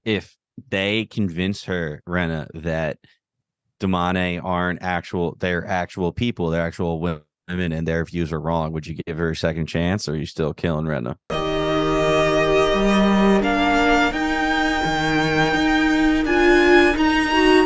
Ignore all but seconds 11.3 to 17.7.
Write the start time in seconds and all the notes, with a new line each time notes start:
11.30 D#3 G4 A#4 D#5
12.73 G3
13.41 A#3 D4 F5
14.11 D#4 G5
14.84 D#3
15.54 D#4
16.24 D4 F4 G#5
16.93 D#4 A#5
17.32 F#4